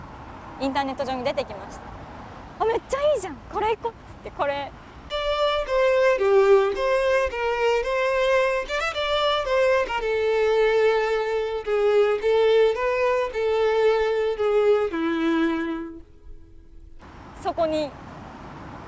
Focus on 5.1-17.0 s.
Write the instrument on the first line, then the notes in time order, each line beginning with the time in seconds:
violin
5.10 D5
5.67 C5
6.18 G4
6.75 C5
7.31 A#4
7.83 C5
8.68 D5
8.80 E5
8.94 D5
9.44 C5
9.87 A#4
10.00 A4
11.64 G#4
12.21 A4
12.75 B4
13.33 A4
14.37 G#4
14.91 E4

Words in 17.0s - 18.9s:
そこに